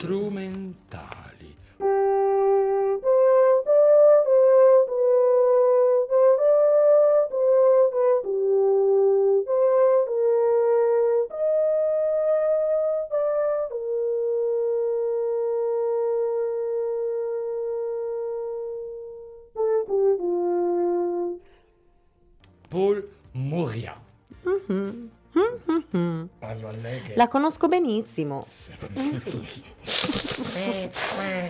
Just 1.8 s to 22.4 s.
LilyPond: \new Staff \with { instrumentName = "horn" } { \time 4/4 \tempo 4 = 98 g'2 c''4 d''4 | c''4 b'2 c''8 d''8~ | d''4 c''4 b'8 g'4.~ | g'8 c''4 ais'2 dis''8~ |
dis''2~ dis''8 d''4 ais'8~ | ais'1~ | ais'1~ | ais'4 a'8 g'8 f'2 | }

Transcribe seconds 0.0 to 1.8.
Strumentali.